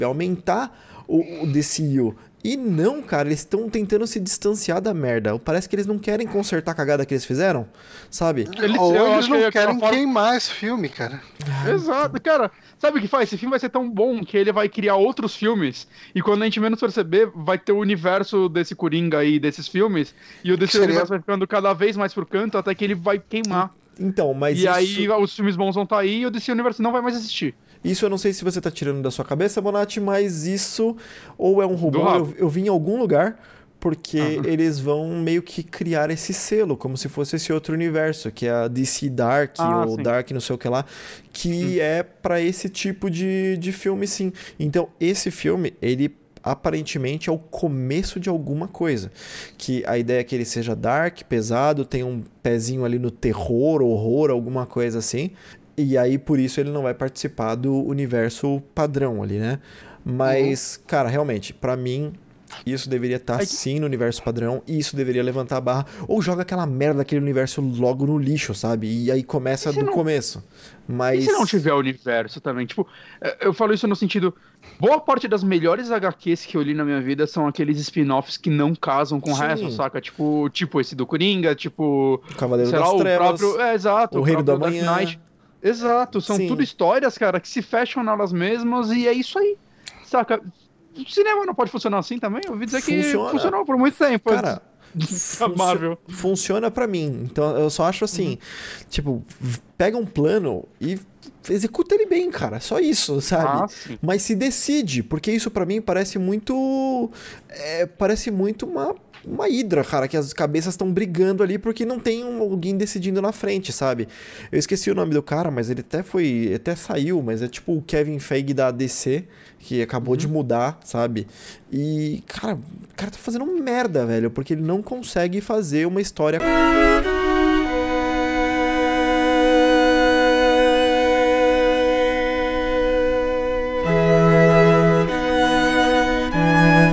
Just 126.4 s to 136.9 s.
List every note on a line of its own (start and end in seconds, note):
126.40 127.03 C#4
126.40 127.03 E4
126.40 126.74 A#4
126.40 127.02 E5
126.74 127.04 G#4
127.02 127.65 D#4
127.02 133.85 D#4
127.02 127.66 F#4
127.02 133.83 F#5
127.65 133.83 B3
127.65 136.93 B4
133.84 135.08 E3
133.84 135.08 G#4
133.84 135.07 E5
135.07 136.32 B3
135.07 136.32 D#4
135.07 136.30 F#5
136.31 136.93 E3
136.31 136.93 D4
136.31 136.93 G#5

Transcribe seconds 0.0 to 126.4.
Aumentar o, o DCU. E não, cara, eles estão tentando se distanciar da merda. Parece que eles não querem consertar a cagada que eles fizeram, sabe? Eles- ou eu eles acho não que é querem forma- queimar esse filme, cara. Exato, cara. Sabe o que faz? Esse filme vai ser tão bom que ele vai criar outros filmes. E quando a gente menos perceber, vai ter o universo desse Coringa aí, desses filmes. E o desse Seria- universo vai ficando cada vez mais por canto até que ele vai queimar. Então, mas e isso, aí os filmes bons vão estar aí e o desse universo não vai mais existir. Isso eu não sei se você tá tirando da sua cabeça, Bonatti, mas isso ou é um rumor, rabo. eu, eu vi em algum lugar, porque Aham. eles vão meio que criar esse selo, como se fosse esse outro universo, que é a DC Dark, Ah, ou sim. Dark não sei o que lá, que é pra esse tipo de, de filme sim. Então, esse filme, ele aparentemente é o começo de alguma coisa. Que a ideia é que ele seja dark, pesado, tem um pezinho ali no terror, horror, alguma coisa assim. E aí, por isso, ele não vai participar do universo padrão ali, né? Mas, cara, realmente, pra mim, isso deveria estar Aí- sim no universo padrão, e isso deveria levantar a barra. Ou joga aquela merda daquele universo logo no lixo, sabe? E aí começa E do não- começo. Mas. E se não tiver universo também? Tipo, é, eu falo isso no sentido. Boa parte das melhores HQs que eu li na minha vida são aqueles spin-offs que não casam com o resto, saca? Tipo, tipo esse do Coringa, tipo. O Cavaleiro das lá, Trevas. o próprio. É, exato. O Reino do próprio Dark Amanhã. Knight. Exato, são Sim. tudo histórias, cara, que se fecham nelas mesmas e é isso aí. Saca? O cinema não pode funcionar assim também? Eu ouvi dizer que Funciona. funcionou por muito tempo. Cara, Marvel. funciona pra mim. Então eu só acho assim, tipo, v- pega um plano e executa ele bem, cara. Só isso, sabe? Ah. Mas se decide, porque isso pra mim parece muito. é, parece muito uma. Uma hidra, cara, que as cabeças estão brigando ali porque não tem um- alguém decidindo na frente, sabe? Eu esqueci o nome do cara, mas ele até foi. Até saiu, mas é tipo o Kevin Feige da DC, que acabou de mudar, sabe? E, cara, o cara tá fazendo merda, velho, porque ele não consegue fazer uma história